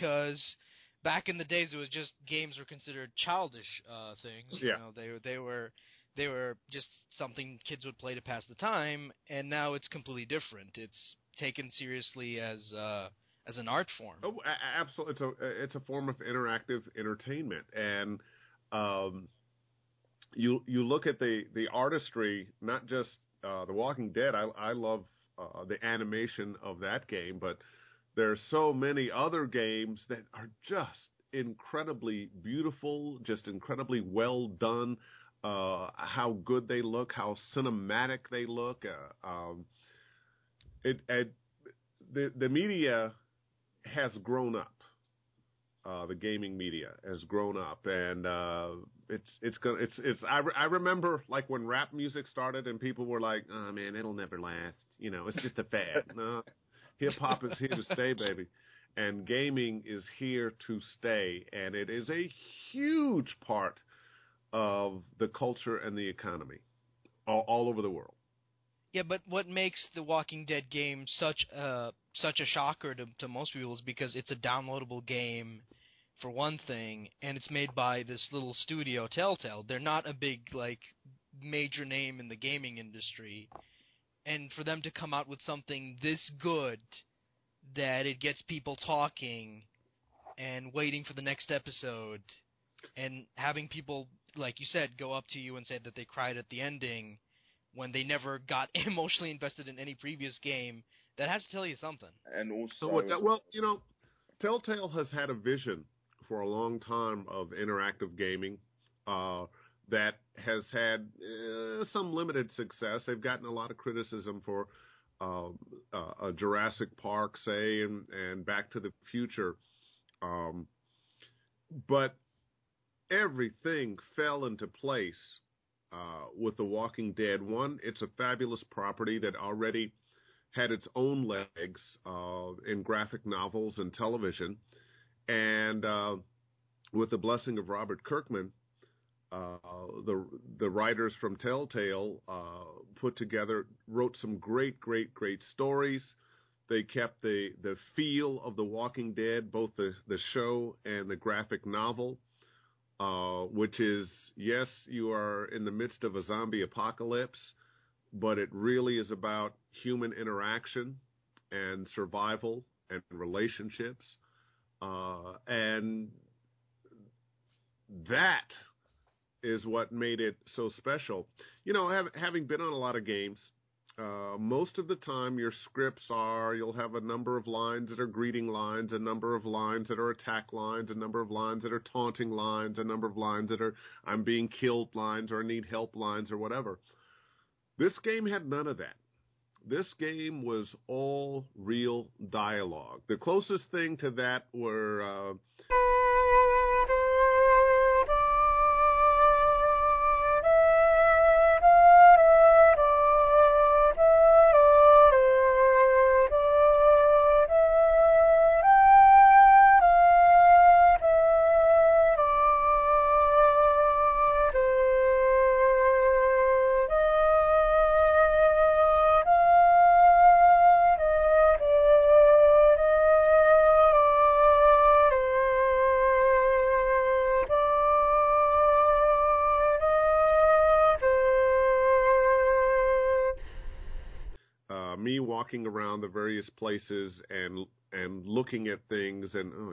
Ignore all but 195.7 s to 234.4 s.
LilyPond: \new Staff \with { instrumentName = "flute" } { \time 4/4 \tempo 4 = 51 b'4 c''4 d''2 | e''4 f''8 e''8 d''4 e''8 d''8 | c''4 d''4 e''4 g''4 | f''4 e''4 d''2 |
c''2 dis''2 | f''4. dis''8 d''4 dis''4 | d''4 c''2 d''4~ | d''4 dis''4 c''2 | }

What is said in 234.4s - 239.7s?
uh, uh, me walking around the various places and and looking at things and oh